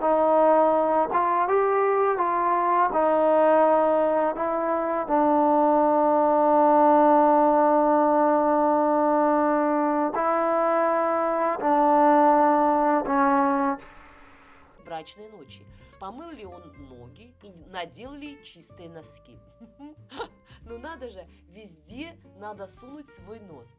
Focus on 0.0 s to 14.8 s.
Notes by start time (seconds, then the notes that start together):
0.00 D#4
1.12 F4
1.48 G4
2.17 F4
2.92 D#4
4.35 E4
5.07 D4
10.14 E4
11.60 D4
13.05 C#4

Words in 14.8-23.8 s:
брачной ночи. Помыл ли он ноги и надел ли чистые носки? Ну надо же, везде надо сунуть свой нос.